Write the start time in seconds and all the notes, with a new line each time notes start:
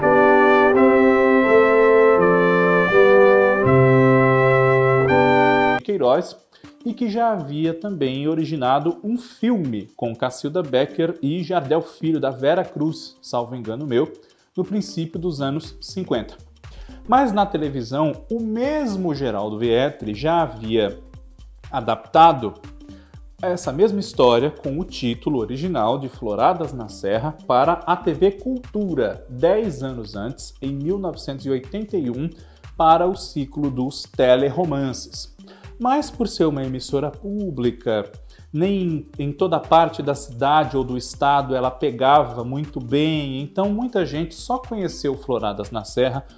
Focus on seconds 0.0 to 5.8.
0.00 B3 D4 G4 D5
0.73 C4 E5
1.43 A3 A4
2.16 F3 D5
2.90 G3 B3 G4
3.59 C3 C4
3.65 E5
5.07 B3 D4 G5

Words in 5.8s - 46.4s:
Queiroz e que já havia também originado um filme com Cacilda Becker e Jardel Filho da Vera Cruz, salvo engano meu, no princípio dos anos 50. Mas na televisão, o mesmo Geraldo Vietri já havia adaptado essa mesma história com o título original de Floradas na Serra para a TV Cultura, 10 anos antes, em 1981, para o ciclo dos teleromances. Mas por ser uma emissora pública, nem em toda parte da cidade ou do estado ela pegava muito bem, então muita gente só conheceu Floradas na Serra